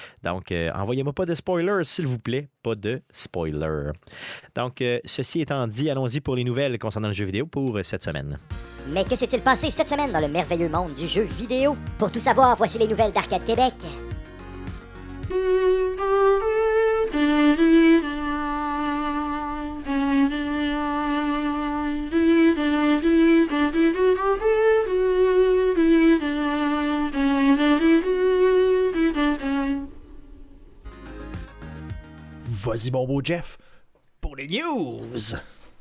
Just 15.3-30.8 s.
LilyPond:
\new Staff \with { instrumentName = "viola" } { \time 4/4 \tempo 4 = 132 fis'4. g'4 a'4. | d'4 e'4 d'2~ | d'2 cis'4 d'4~ | d'2. e'4 |
d'4 e'4 d'8 e'8 fis'8 g'8 | a'4 fis'2 e'4 | d'2 cis'4 d'8 e'8 | fis'2 e'8 d'8 cis'4 | }